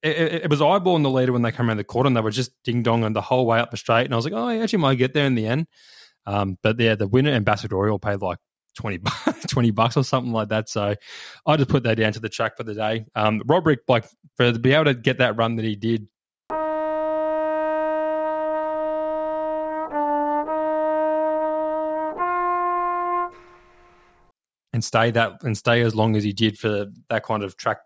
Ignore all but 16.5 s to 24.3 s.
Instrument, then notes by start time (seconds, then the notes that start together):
trombone
16.50 D#4
19.90 D4
20.45 D#4
22.18 F4